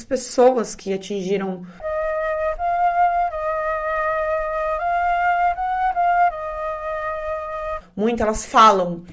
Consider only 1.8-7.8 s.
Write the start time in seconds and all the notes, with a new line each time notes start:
1.80 D#5
2.57 F5
3.30 D#5
4.78 F5
5.55 F#5
5.94 F5
6.30 D#5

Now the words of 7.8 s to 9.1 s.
muito, elas falam,